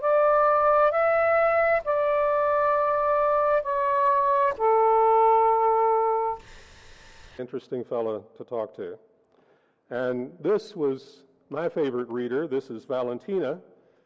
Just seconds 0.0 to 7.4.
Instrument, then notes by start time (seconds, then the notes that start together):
saxophone
0.00 D5
0.91 E5
1.84 D5
3.62 C#5
4.57 A4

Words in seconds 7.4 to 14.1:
interesting fellow to talk to. And this was my favorite reader. This is Valentina.